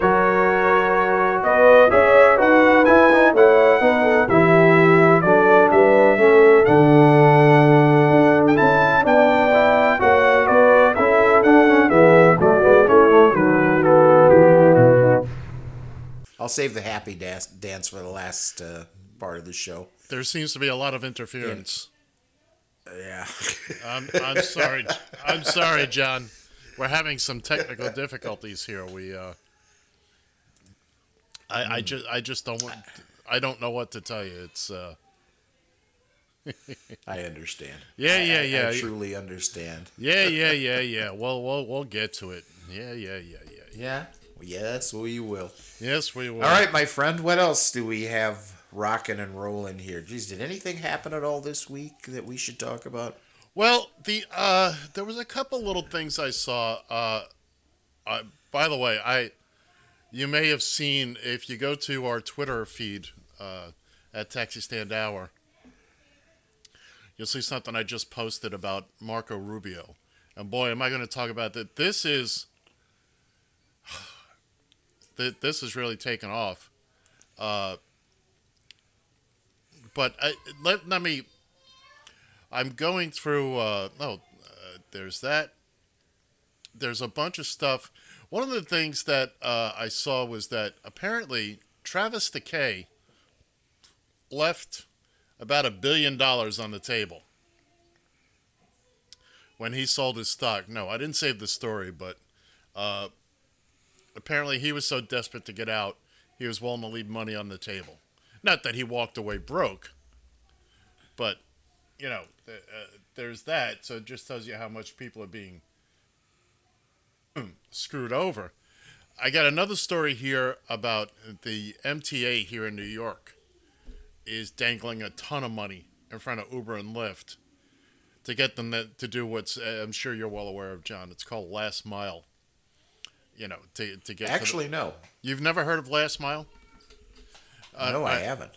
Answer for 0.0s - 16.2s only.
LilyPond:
<<
  \new Staff \with { instrumentName = "trumpet" } { \time 4/4 \tempo 4 = 126 cis''2. dis''4 | e''4 fis''4 gis''4 fis''4~ | fis''4 e''2 d''4 | e''2 fis''2~ |
fis''4.~ fis''16 g''16 a''4 g''4~ | g''4 fis''4 d''4 e''4 | fis''4 e''4 d''4 cis''4 | b'4 a'4 g'4 fis'4 | }
  \new Staff \with { instrumentName = "horn" } { \time 4/4 ais'2. b'4 | cis''4 b'2 cis''4 | b'8 a'8 g'2 a'4 | b'4 a'2.~ |
a'2. d''4~ | d''4 cis''4 b'4 a'4~ | a'4 gis'4 fis'4 e'4 | fis'2~ fis'8 e'4 dis'8 | }
  \new Staff \with { instrumentName = "trombone" } { \time 4/4 fis'1 | gis'4 fis'4 e'8 dis'8 e'4 | dis'4 e'2 d'4~ | d'4 cis'4 d'2~ |
d'2 e'4 d'4 | e'4 fis'2 e'4 | d'8 cis'8 b4 a8 b8 cis'8 a8 | fis4 b2. | }
  \new Staff \with { instrumentName = "tuba" } { \time 4/4 fis2. b4 | cis'4 dis'4 e'4 a4 | b4 e2 fis4 | g4 a4 d2~ |
d4 d'4 cis'4 b4~ | b4 ais4 b4 cis'4 | d'4 e4 fis8 gis8 a4 | dis2 e4 b,4 | }
>>